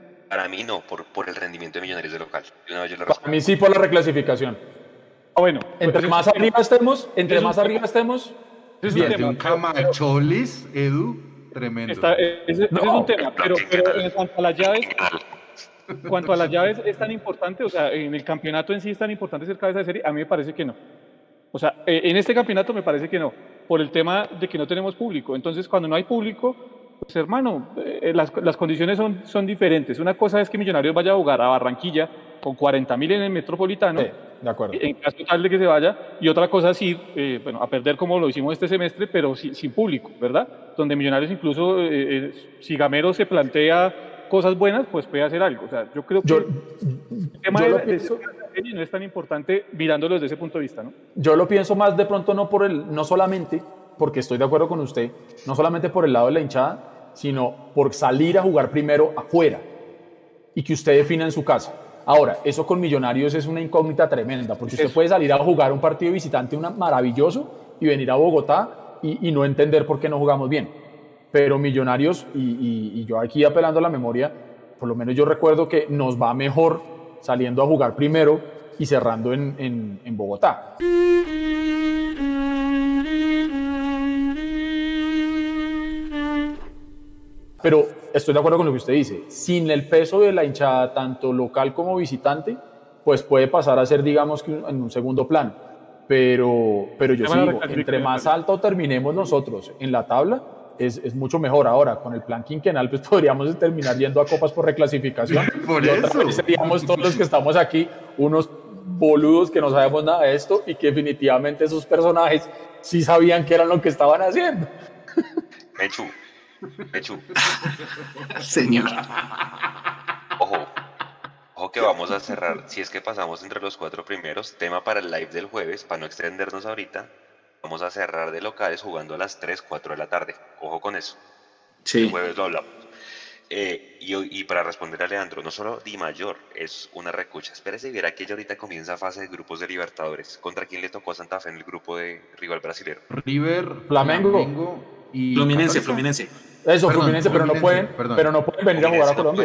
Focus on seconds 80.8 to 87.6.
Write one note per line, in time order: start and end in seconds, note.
80.80 81.24 F4
81.26 82.14 D#4
82.17 83.04 C#4
83.04 83.48 D#4
83.48 84.35 C#4
84.35 86.10 D#4
86.10 86.55 D4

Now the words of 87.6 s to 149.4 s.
Pero estoy de acuerdo con lo que usted dice, sin el peso de la hinchada, tanto local como visitante, pues puede pasar a ser, digamos, en un segundo plano. Pero, pero yo recalcitrante, entre más alto terminemos nosotros en la tabla, es, es mucho mejor. Ahora, con el plan quinquenal, pues podríamos terminar yendo a copas por reclasificación. Por Y otra vez seríamos todos los que estamos aquí unos boludos que no sabemos nada de esto y que definitivamente esos personajes sí sabían qué eran lo que estaban haciendo. Mechu, Mechu, Señor. ojo, ojo que vamos a cerrar, si es que pasamos entre los cuatro primeros, tema para el live del jueves, para no extendernos ahorita, vamos a cerrar de locales jugando a las 3, 4 de la tarde, ojo con eso. Sí. El jueves lo hablamos. Eh, y, y para responder a Leandro, no solo Di Mayor es una recocha. Espérese y verá que ya ahorita comienza fase de grupos de Libertadores. ¿Contra quién le tocó a Santa Fe en el grupo de rival brasilero? River, Flamengo. y Fluminense, Católica. Fluminense. Eso, Perdón, Fluminense, pero no pueden, perdón. pero no pueden venir a jugar a no Colombia.